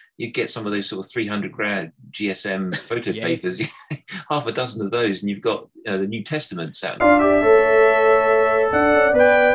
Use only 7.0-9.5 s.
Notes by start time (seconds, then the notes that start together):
7.00 D4 F4 D5 F5
7.19 G4 E5
7.42 A3 A4 C#5
8.72 D4 D5 F#5
8.93 C#4
9.12 B3 B4 G5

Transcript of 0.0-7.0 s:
you get some of those sort of three hundred grad GSM photo yeah. papers, half a dozen of those, and you've got you know, the New Testament sat on